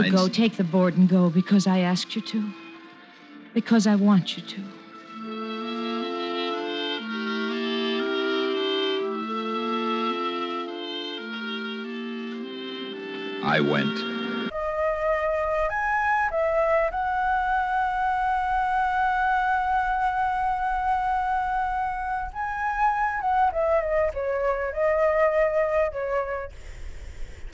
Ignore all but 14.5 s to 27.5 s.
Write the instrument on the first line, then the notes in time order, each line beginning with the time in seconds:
flute
14.50 D#5
15.69 G#5
16.30 E5
16.91 F#5
22.33 G#5
23.21 F#5
23.52 E5
23.81 D#5
24.13 C#5
24.72 D#5
25.91 C#5